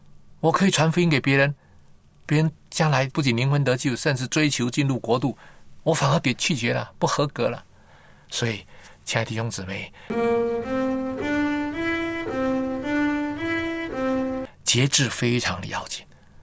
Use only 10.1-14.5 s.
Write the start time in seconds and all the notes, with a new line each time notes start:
10.10 A#3
10.64 C4
11.21 D4
11.73 E4
12.29 C4
12.83 D4
13.36 E4
13.91 C4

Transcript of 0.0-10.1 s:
我可以传福音给别人，别人将来不仅灵魂得救，甚至追求进入国度，我反而被拒绝了，不合格了。所以，亲爱的弟兄姊妹，